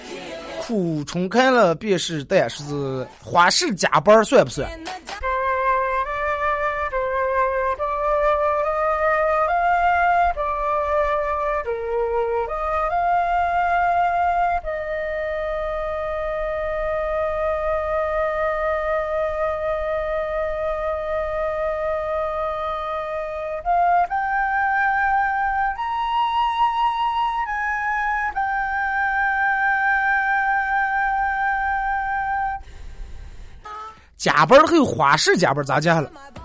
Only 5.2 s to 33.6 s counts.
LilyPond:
\new Staff \with { instrumentName = "flute" } { \time 4/4 \tempo 4 = 70 c''4 d''4 c''4 d''4 | dis''4 f''4 d''4. ais'8~ | ais'8 dis''8 f''2 dis''4~ | dis''1~ |
dis''1~ | dis''4. f''8 g''2 | ais''2 gis''4 g''4~ | g''1 | }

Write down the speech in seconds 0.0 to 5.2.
苦冲开了便是蛋，是花式加班算不算？